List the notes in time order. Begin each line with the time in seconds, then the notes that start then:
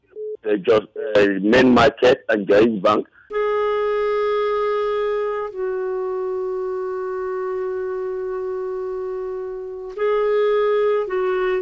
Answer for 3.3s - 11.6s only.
3.30 G#4
5.50 F#4
9.96 G#4
11.07 F#4